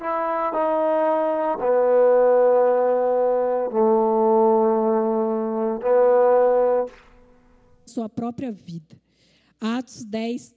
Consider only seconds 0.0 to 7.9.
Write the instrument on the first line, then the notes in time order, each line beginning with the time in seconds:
trombone
0.00 E4
0.52 D#4
1.60 B3
3.70 A3
5.81 B3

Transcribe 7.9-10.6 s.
sua própria vida. Atos 10,